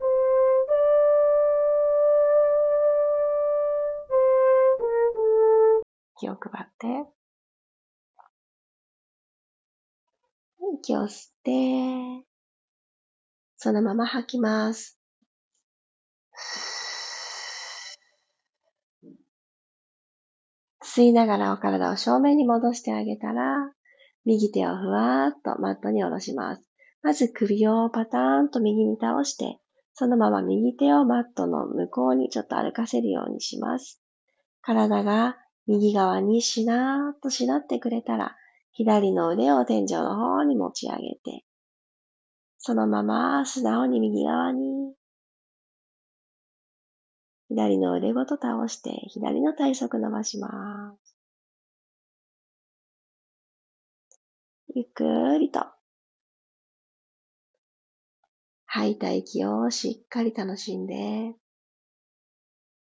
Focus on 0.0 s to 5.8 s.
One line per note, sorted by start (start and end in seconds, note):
0.00 0.68 C5
0.68 4.09 D5
4.09 4.78 C5
4.79 5.14 A#4
5.14 5.82 A4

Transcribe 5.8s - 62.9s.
気を配って、息を吸って、そのまま吐きます。吸いながらお体を正面に戻してあげたら、右手をふわーっとマットに下ろします。まず首をパターンと右に倒して、そのまま右手をマットの向こうにちょっと歩かせるようにします。体が右側にしなーっとしなってくれたら、左の腕を天井の方に持ち上げて、そのまま素直に右側に、左の腕ごと倒して、左の体側伸ばします。ゆっくりと吐いた息をしっかり楽しんで、